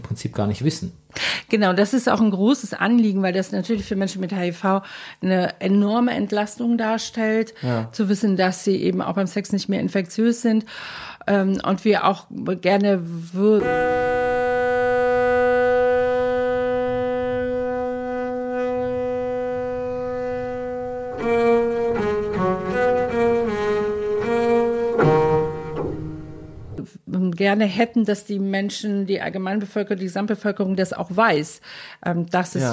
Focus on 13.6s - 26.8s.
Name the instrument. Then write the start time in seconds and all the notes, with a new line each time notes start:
double bass
13.60 B3
21.21 A#3
21.97 G#3
22.36 F#3
22.72 B3
23.10 A#3
23.47 G#3
24.24 A#3
25.02 D#3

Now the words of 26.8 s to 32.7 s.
gerne hätten, dass die Menschen, die Allgemeinbevölkerung, die Gesamtbevölkerung das auch weiß, ähm, dass es Ja.